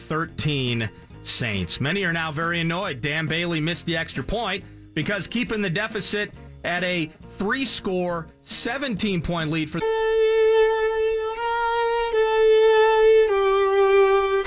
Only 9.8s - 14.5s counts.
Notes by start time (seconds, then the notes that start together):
9.80 A4
11.36 A#4
12.12 A4
13.28 G4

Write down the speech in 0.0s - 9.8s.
13 Saints. Many are now very annoyed. Dan Bailey missed the extra point because keeping the deficit at a three score, 17 point lead for